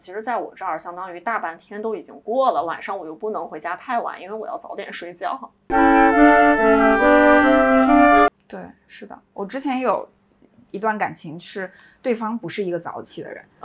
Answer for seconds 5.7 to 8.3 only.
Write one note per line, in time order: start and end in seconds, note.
5.70 6.13 C#4
5.70 6.14 E4
5.70 6.78 A4
5.70 6.11 G5
6.11 6.57 D4
6.11 6.58 D4
6.11 6.55 F5
6.55 6.97 A3
6.55 6.99 C#4
6.55 6.98 E5
6.78 7.86 G4
6.97 7.40 B3
6.97 7.64 D4
6.97 7.43 D5
7.41 7.84 C4
7.41 7.86 E5
7.66 8.09 C4
7.86 8.28 D4
7.86 8.28 D5
7.86 8.28 F5
8.10 8.28 G#4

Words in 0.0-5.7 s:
其实在我这儿相当于大半天都已经过了，晚上我又不能回家太晚，因为我要早点睡觉。